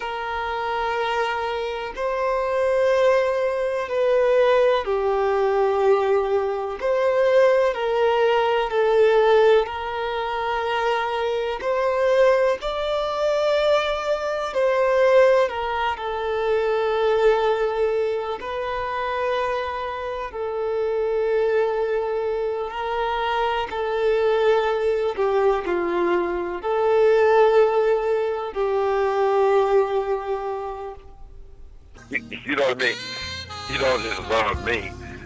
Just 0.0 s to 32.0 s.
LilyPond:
\new Staff \with { instrumentName = "violin" } { \time 4/4 \tempo 4 = 62 ais'2 c''2 | b'4 g'2 c''4 | ais'4 a'4 ais'2 | c''4 d''2 c''4 |
ais'8 a'2~ a'8 b'4~ | b'4 a'2~ a'8 ais'8~ | ais'8 a'4. g'8 f'4 a'8~ | a'4. g'2~ g'8 | }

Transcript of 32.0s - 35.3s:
You know, you know what I mean? He don't just love me.